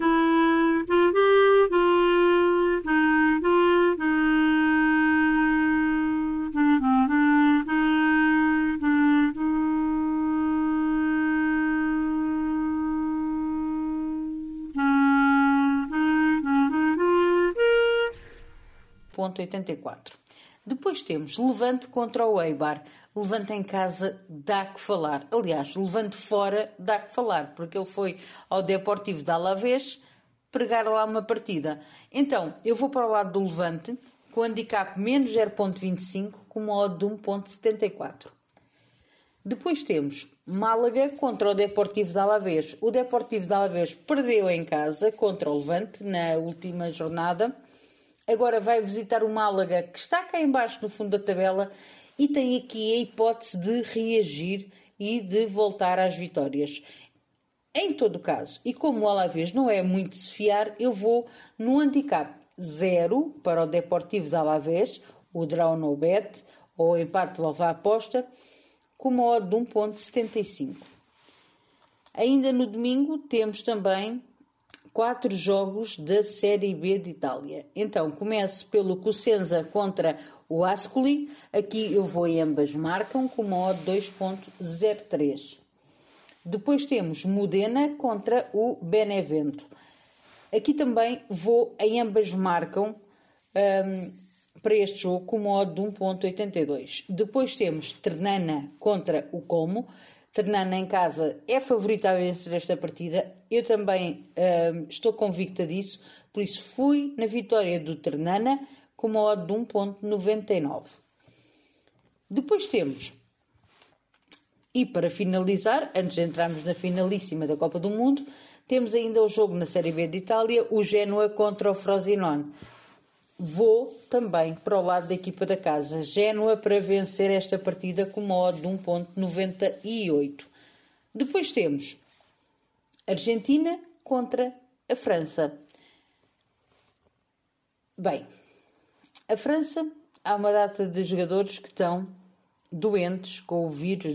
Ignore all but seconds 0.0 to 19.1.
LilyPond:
\new Staff \with { instrumentName = "clarinet" } { \time 4/4 \tempo 4 = 106 e'4. f'8 g'4 f'4~ | f'4 dis'4 f'4 dis'4~ | dis'2.~ dis'8 d'8 | c'8 d'4 dis'2 d'8~ |
d'8 dis'2.~ dis'8~ | dis'1~ | dis'2 cis'2 | dis'4 cis'8 dis'8 f'4 ais'4 | }